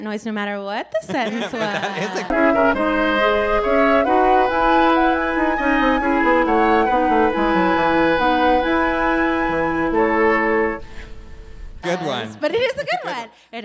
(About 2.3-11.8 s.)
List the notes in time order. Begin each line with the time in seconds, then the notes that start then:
2.30 C#4 E4 G#4 E5
2.54 C#3 C#4 A#4
2.73 G#3 D#4 C5 D#5
3.19 G#4
3.62 C#4 C#5 E5
4.04 D#4 F#4 B4 F#5
4.48 E4 G#5
4.94 F#5
5.14 G#5
5.36 D#4
5.56 C#4 D#4 D#5
5.80 C4
5.99 C#4 E4 G#4
6.23 B3
6.44 A3 C#5 F#5
6.85 B3 D#4 B4
7.08 A3
7.32 G#3 E4 G#5
7.54 F#3
7.75 E3
8.17 B3 D#4 F#5
8.61 E4 G#5
9.48 E3
9.90 A3 A4 C#5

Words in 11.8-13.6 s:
good one. But it is a good one. It